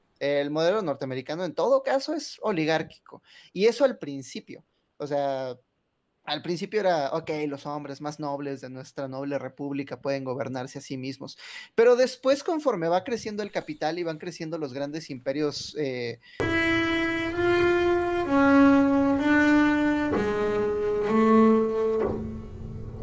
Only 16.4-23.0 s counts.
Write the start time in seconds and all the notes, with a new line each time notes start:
16.40 E4
17.32 F4
18.26 C#4
19.19 D4
20.15 G#3
21.07 A3